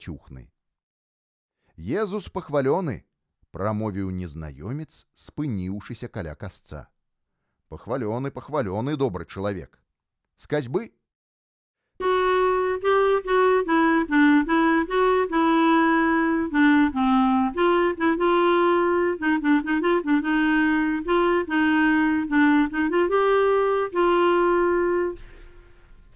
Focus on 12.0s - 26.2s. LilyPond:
\new Staff \with { instrumentName = "clarinet" } { \time 4/4 \tempo 4 = 146 fis'2 g'4 fis'4 | e'4 d'4 e'4 fis'4 | e'2. d'4 | c'4. f'4 e'8 f'4~ |
f'4. dis'8 d'8 dis'8 f'8 d'8 | dis'2 f'4 dis'4~ | dis'4 d'4 dis'8 f'8 g'4~ | g'4 f'2. | }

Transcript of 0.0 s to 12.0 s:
цюхны. Езус пахвалёны, прамовіў незнаёмец, спыніўшыся каля касца. Похваленый, похваленый добрый человек. С козьбы?